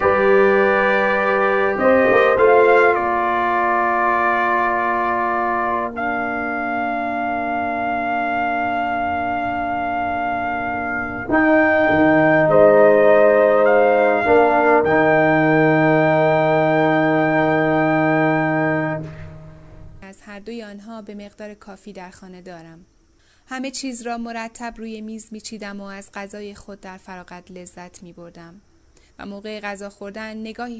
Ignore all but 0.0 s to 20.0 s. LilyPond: <<
  \new Staff \with { instrumentName = "trumpet" } { \time 4/4 \tempo 4 = 101 d''2. dis''4 | f''4 d''2.~ | d''2 f''2~ | f''1~ |
f''2. g''4~ | g''4 dis''2 f''4~ | f''4 g''2.~ | g''1 | }
  \new Staff \with { instrumentName = "horn" } { \time 4/4 b'2. c''4~ | c''4 ais'2.~ | ais'1~ | ais'1~ |
ais'1~ | ais'4 c''2. | ais'1~ | ais'1 | }
  \new Staff \with { instrumentName = "trombone" } { \time 4/4 g'1 | f'1~ | f'2 d'2~ | d'1~ |
d'2. dis'4~ | dis'1 | d'4 dis'2.~ | dis'1 | }
  \new Staff \with { instrumentName = "tuba" } { \time 4/4 g2. c'8 ais8 | a4 ais2.~ | ais1~ | ais1~ |
ais2. dis'4 | dis4 gis2. | ais4 dis2.~ | dis1 | }
>>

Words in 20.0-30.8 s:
از هر دوی آنها به مقدار کافی در خانه دارم. همه چیز را مرتب روی میز می چیدم و از غذای خود در فراغت لذت می بردم. و موقع غذا خوردن نگاهی